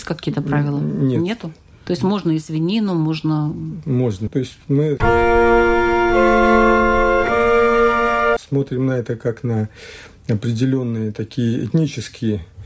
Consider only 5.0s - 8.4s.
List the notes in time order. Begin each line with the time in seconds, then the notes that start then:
5.00 A#3 F4 A#4 F5
6.12 A3 C5
7.26 A#3 A#4 D5